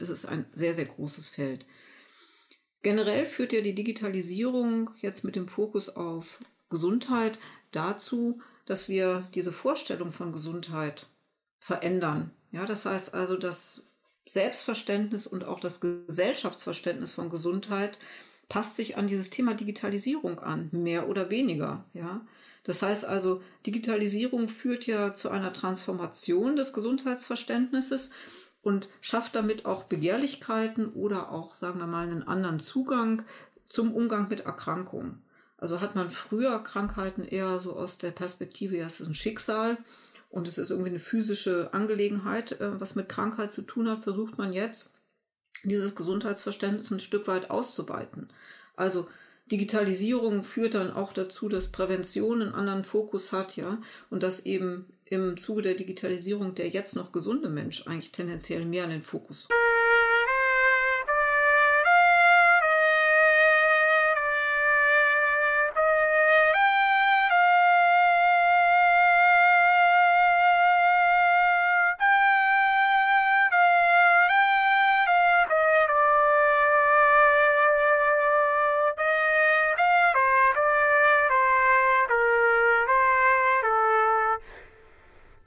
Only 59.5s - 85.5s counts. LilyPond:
\new Staff \with { instrumentName = "trumpet" } { \time 4/4 \tempo 4 = 77 ais'4 c''4 d''4 f''4 | dis''2 d''2 | dis''4 g''4 f''2~ | f''1 |
g''2 f''4 g''4 | f''8 dis''8 d''2.~ | d''4 dis''4 f''8 c''8 d''4 | c''4 ais'4 c''4 a'4 | }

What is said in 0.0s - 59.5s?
ist es ein sehr, sehr großes Feld. Generell führt ja die Digitalisierung jetzt mit dem Fokus auf Gesundheit dazu, dass wir diese Vorstellung von Gesundheit verändern. Ja, das heißt also, dass Selbstverständnis und auch das Gesellschaftsverständnis von Gesundheit passt sich an dieses Thema Digitalisierung an, mehr oder weniger, ja. Das heißt also, Digitalisierung führt ja zu einer Transformation des Gesundheitsverständnisses und schafft damit auch Begehrlichkeiten oder auch, sagen wir mal, einen anderen Zugang zum Umgang mit Erkrankungen. Also hat man früher Krankheiten eher so aus der Perspektive, ja, es ist ein Schicksal und es ist irgendwie eine physische Angelegenheit, äh, was mit Krankheit zu tun hat, versucht man jetzt dieses Gesundheitsverständnis ein Stück weit auszuweiten. Also Digitalisierung führt dann auch dazu, dass Prävention einen anderen Fokus hat, ja, und dass eben im Zuge der Digitalisierung der jetzt noch gesunde Mensch eigentlich tendenziell mehr in den Fokus